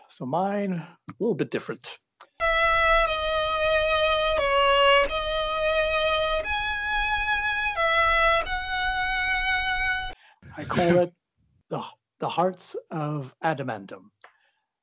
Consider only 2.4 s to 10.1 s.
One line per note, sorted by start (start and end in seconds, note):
2.40 3.06 E5
3.06 4.38 D#5
4.38 5.04 C#5
5.09 6.42 D#5
6.44 7.75 G#5
7.75 8.42 E5
8.45 10.12 F#5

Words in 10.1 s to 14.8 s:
I call it the the Hearts of Adamantum.